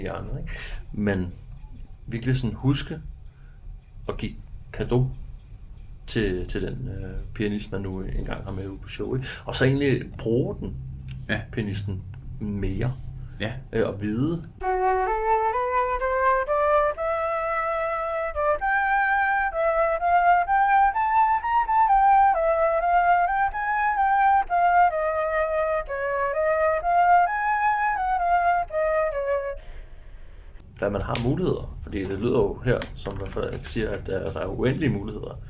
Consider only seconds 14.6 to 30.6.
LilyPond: \new Staff \with { instrumentName = "flute" } { \time 4/4 \tempo 4 = 128 fis'4 a'4 b'4 c''4 | d''4 e''2. | d''8 g''2 e''4 f''8~ | f''8 g''4 a''4 ais''8 a''8 g''8~ |
g''8 e''4 f''4 g''8 gis''4 | g''4 f''4 dis''2 | cis''4 dis''4 f''4 gis''4~ | gis''8 fis''8 f''4 dis''4 cis''4 | }